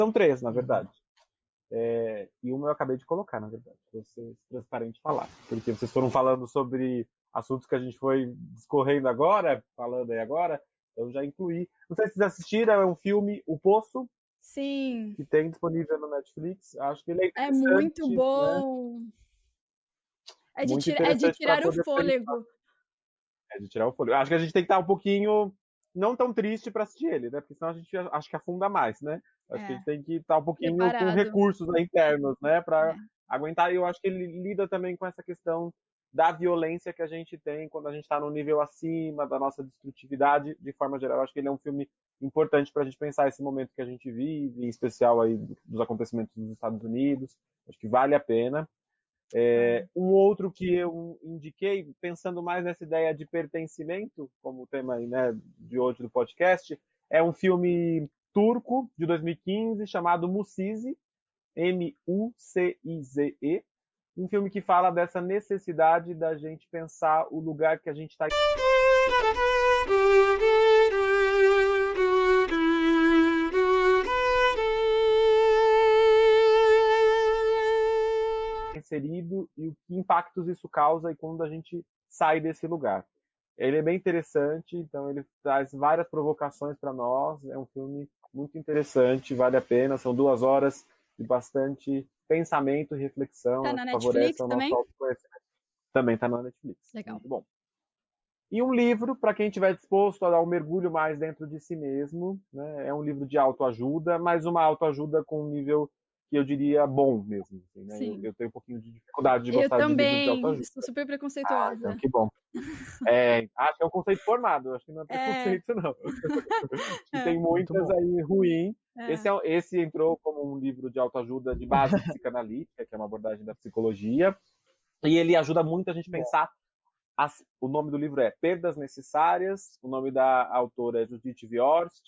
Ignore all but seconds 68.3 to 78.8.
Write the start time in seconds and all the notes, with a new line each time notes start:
68.30 D5
68.57 C5
69.09 B4
69.21 A4
69.34 B4
69.87 G4
70.39 A4
70.91 G4
71.96 F#4
72.50 E4
73.52 F#4
74.05 B4
74.56 A4